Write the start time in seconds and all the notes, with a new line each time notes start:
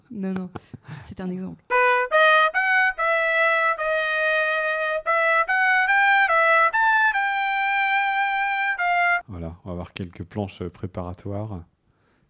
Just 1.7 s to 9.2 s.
1.70 B4
2.11 D#5
2.53 F#5
2.97 E5
3.77 D#5
5.05 E5
5.47 F#5
5.87 G5
6.28 E5
6.72 A5
7.13 G5
8.77 F5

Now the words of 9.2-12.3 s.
Voilà, on va avoir quelques planches préparatoires,